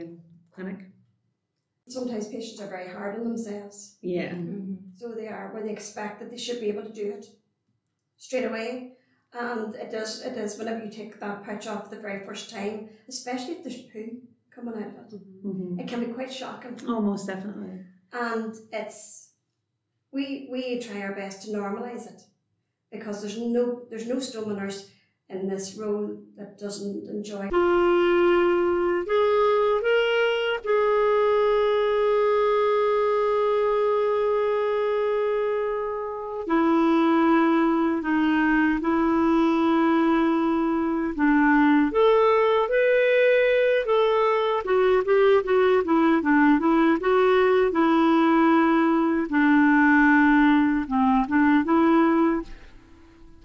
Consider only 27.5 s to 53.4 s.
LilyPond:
\new Staff \with { instrumentName = "clarinet" } { \time 4/4 \tempo 4 = 77 f'2 gis'4 ais'4 | gis'1~ | gis'2.~ gis'8 e'8~ | e'4. dis'4 e'4.~ |
e'4. d'4 a'4 b'8~ | b'4 a'4 fis'8 g'8 fis'8 e'8 | d'8 e'8 fis'4 e'2 | d'2 c'8 d'8 e'4 | }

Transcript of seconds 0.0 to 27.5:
in clinic. Sometimes patients are very hard on themselves. Yeah. So they are where they expect that they should be able to do it straight away. And it does it is whenever you take that pouch off the very first time, especially if there's poo coming out of it. Mm-hmm. It can be quite shocking. Oh, most definitely. And it's we we try our best to normalise it because there's no there's no stoma nurse in this role that doesn't enjoy